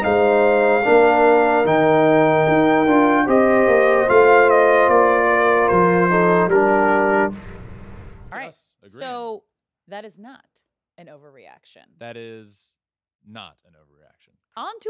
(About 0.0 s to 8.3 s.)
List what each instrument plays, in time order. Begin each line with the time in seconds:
0.00 tuba G#3, trombone D#4, horn C5, trumpet F5
0.84 tuba A#3, trombone D4, horn A#4
1.64 tuba D#3, trombone D#4, trumpet G5
2.47 tuba D#4
2.86 tuba D4, trombone F4
3.24 tuba C4, trombone G4, horn C5, trumpet D#5
3.67 tuba A#3
4.08 tuba A3, trombone F4, trumpet F5
4.49 trumpet D#5
4.88 tuba A#3, trumpet D5
5.29 horn A#4
5.68 tuba F3, trumpet C5
6.10 trombone D#4, horn A4
6.47 tuba G3, trombone D4, horn G4, trumpet A#4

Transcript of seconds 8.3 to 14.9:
All right. So that is not an overreaction. that is not an overreaction. On to